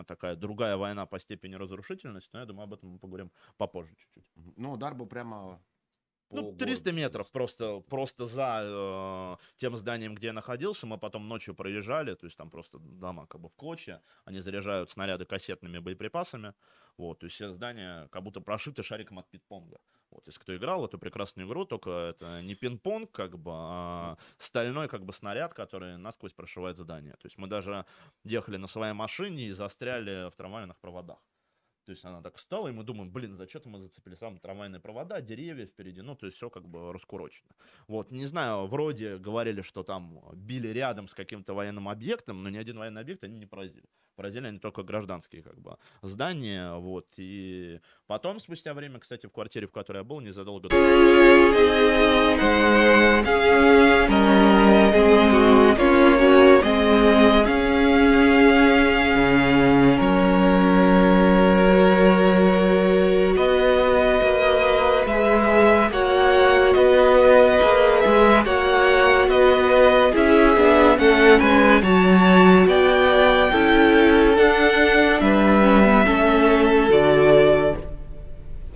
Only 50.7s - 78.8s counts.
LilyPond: <<
  \new Staff \with { instrumentName = "violin" } { \time 4/4 \tempo 4 = 71 cis''4 dis''4 fis''4 f''4 | dis''2 cis''4 dis''4 | f''2. cis''4~ | cis''2. dis''4~ |
dis''4 e''4 fis''4 dis''4~ | dis''8 e''8 fis''4 dis''4 e''4 | fis''8 gis''8 a''4 g''2 | fis''4 e''2 d''4 | }
  \new Staff \with { instrumentName = "violin" } { \time 4/4 gis'2 c''4 gis'4 | ais'4 gis'8 fis'8 f'8 cis'8 gis'4~ | gis'2. ais'4~ | ais'2. b'4~ |
b'2 cis''4 b'4~ | b'4 cis''4 b'4 gis'4 | a'8 b'8 cis''4 d''4 a'4~ | a'4 b'4 a'2 | }
  \new Staff \with { instrumentName = "viola" } { \time 4/4 f'4 dis'2 cis'4~ | cis'4 c'4 cis'8 fis'8 c'4 | cis'1~ | cis'4 fis'2.~ |
fis'4 gis'4 fis'2 | gis'4 fis'2 e'8 d'8 | cis'4 fis'2 e'4 | d'4. cis'16 b16 cis'4 fis'4 | }
  \new Staff \with { instrumentName = "cello" } { \time 4/4 cis'4 c'4 gis4 cis'4 | g4 gis4 ais4 gis4 | cis'2 cis4 fis4~ | fis2. b4 |
ais4 gis4 ais4 b4 | ais8 gis8 ais4 b4 cis'8 b8 | a8 gis8 fis4 b4 cis'4 | d'4 g4 a4 d4 | }
>>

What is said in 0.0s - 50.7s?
такая другая война по степени разрушительности, но я думаю, об этом мы поговорим попозже чуть-чуть. Ну, удар был прямо Ну, 300 метров просто, просто за э, тем зданием, где я находился. Мы потом ночью проезжали, то есть там просто дома как бы в клочья. Они заряжают снаряды кассетными боеприпасами. Вот, то есть все здания как будто прошиты шариком от пинг-понга. Вот, если кто играл эту прекрасную игру, только это не пинг-понг, как бы, а стальной как бы снаряд, который насквозь прошивает здание. То есть мы даже ехали на своей машине и застряли в трамвайных проводах. То есть она так встала, и мы думаем, блин, за что-то мы зацепили сам трамвайные провода, деревья впереди, ну, то есть все как бы раскурочено. Вот, не знаю, вроде говорили, что там били рядом с каким-то военным объектом, но ни один военный объект они не поразили. Поразили они только гражданские как бы здания, вот, и потом, спустя время, кстати, в квартире, в которой я был, незадолго